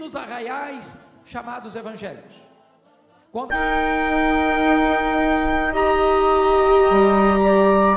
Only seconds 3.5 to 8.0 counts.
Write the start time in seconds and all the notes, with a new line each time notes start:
3.50 D#4 A#4 G5
5.71 G4 D#5 A#5
6.90 G3
7.44 D5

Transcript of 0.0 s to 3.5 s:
nos arraiais chamados evangélicos. Quando